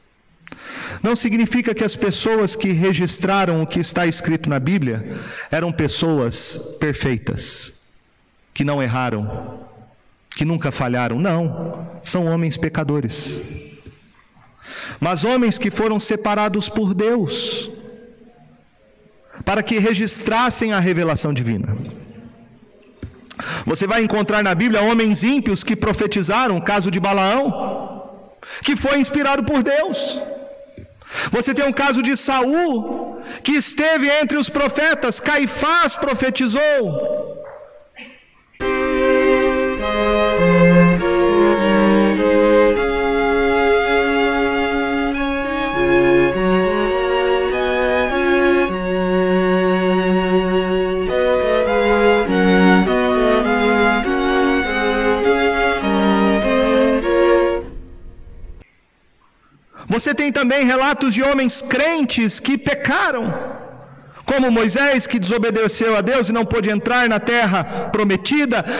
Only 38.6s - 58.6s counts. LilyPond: <<
  \new Staff \with { instrumentName = "violin" } { \time 4/4 \tempo 4 = 101 c''2 dis''4 c''4 | cis''2 c''4 f''4~ | f''2. gis''4~ | gis''4 ais''2 gis''4~ |
gis''4 ais''2.~ | ais''4 dis''4 f''4 fis''4 | dis''4 f''4 fis''2 | f''4 dis''2 cis''4 | }
  \new Staff \with { instrumentName = "violin" } { \time 4/4 g'2 c''2 | ais'2 gis'2~ | gis'2. cis''4~ | cis''2. dis''4 |
cis''1~ | cis''4 b'2 ais'4 | fis'4 gis'4 fis'4 gis'4~ | gis'4 ais'4 c''4 ais'4 | }
  \new Staff \with { instrumentName = "viola" } { \time 4/4 dis'2 gis'2 | f'4 dis'2 cis'4~ | cis'2.~ cis'8 dis'8 | f'4 fis'2. |
f'4 fis'2.~ | fis'2 gis'4 cis'4 | b2 cis'4 gis4 | cis'2 c'4 f'4 | }
  \new Staff \with { instrumentName = "cello" } { \time 4/4 c'2 gis4 f4 | ais8 gis8 g4 gis4 cis'4~ | cis'1 | cis4 fis8 gis8 ais4 b4 |
cis'4 fis2.~ | fis4 b8 a8 gis4 fis4 | b8 a8 gis4 ais4 c'4 | cis'4 g4 a4 ais4 | }
>>